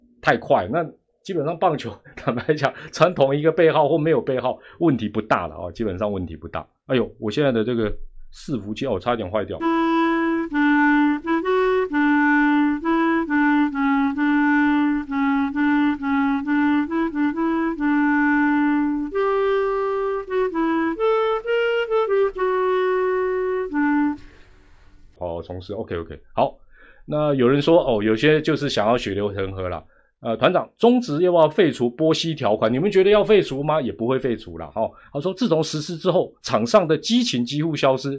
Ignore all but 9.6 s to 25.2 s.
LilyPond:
\new Staff \with { instrumentName = "clarinet" } { \time 4/4 \tempo 4 = 132 e'2 d'4. e'8 | fis'4 d'2 e'4 | d'4 cis'4 d'2 | cis'4 d'4 cis'4 d'4 |
e'8 d'8 e'4 d'2~ | d'4 g'2~ g'8 fis'8 | e'4 a'4 ais'4 a'8 g'8 | fis'2. d'4 | }